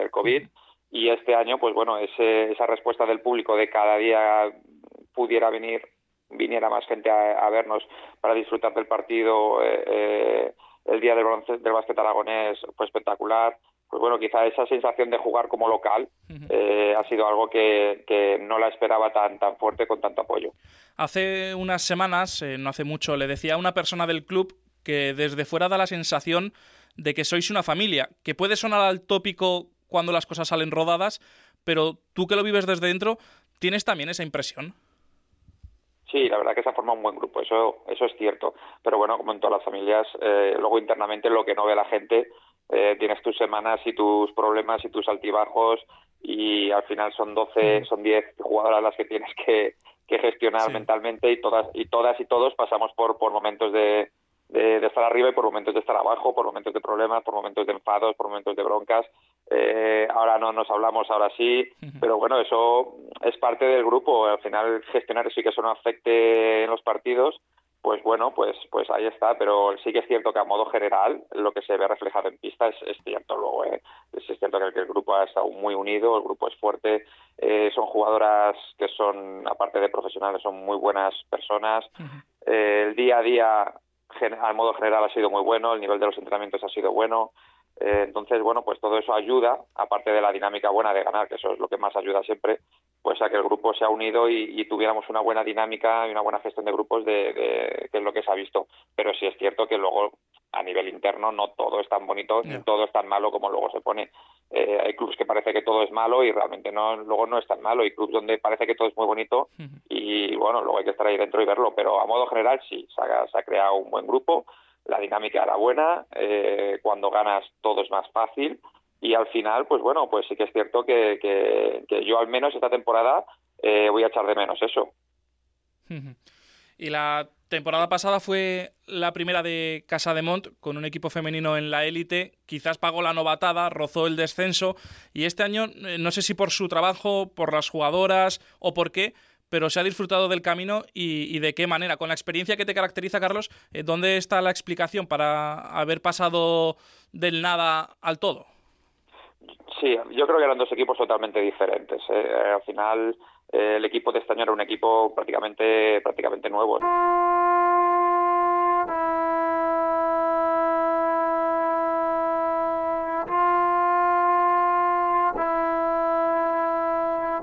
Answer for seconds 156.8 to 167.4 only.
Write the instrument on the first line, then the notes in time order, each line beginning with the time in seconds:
trombone
156.80 F4
158.87 E4
163.27 F4
165.36 E4